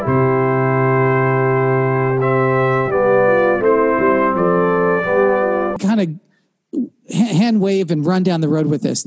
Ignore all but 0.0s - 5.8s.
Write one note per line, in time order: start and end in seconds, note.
0.00 2.86 C3
0.00 2.14 E4
0.00 3.24 G4
0.07 2.20 C5
2.20 2.90 C4
2.20 2.91 E5
2.86 3.58 G3
2.86 3.59 B3
2.86 3.62 D5
3.26 3.62 F4
3.59 3.95 A3
3.59 5.02 C4
3.59 4.33 E4
3.59 4.35 C5
3.99 4.34 G3
4.34 5.05 F3
4.34 5.05 A4
4.34 5.76 D5
5.02 5.76 G3
5.02 5.74 B3
5.02 5.40 G4
5.40 5.76 F4